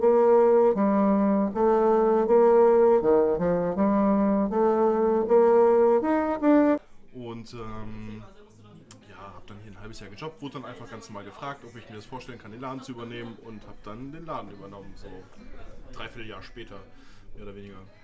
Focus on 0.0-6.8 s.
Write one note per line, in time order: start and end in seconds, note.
0.00 0.74 A#3
0.74 1.49 G3
1.54 2.27 A3
2.27 3.01 A#3
3.01 3.38 D#3
3.38 3.75 F3
3.75 4.50 G3
4.50 5.25 A3
5.27 6.01 A#3
6.01 6.39 D#4
6.41 6.78 D4